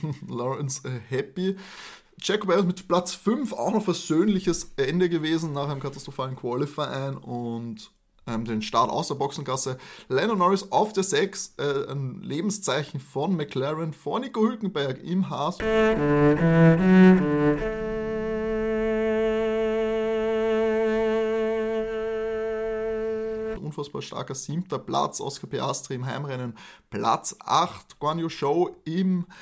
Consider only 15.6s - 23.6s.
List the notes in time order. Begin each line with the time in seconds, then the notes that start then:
15.60 A3
15.96 D3
16.39 E3
16.78 F#3
17.18 D3
17.59 A3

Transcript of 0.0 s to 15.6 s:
Lawrence äh, happy. Jacob Ellis mit Platz 5 auch noch versöhnliches Ende gewesen nach einem katastrophalen Qualifying und ähm, den Start aus der Boxengasse. Lennon Norris auf der 6, äh, ein Lebenszeichen von McLaren vor Nico Hülkenberg im Haas,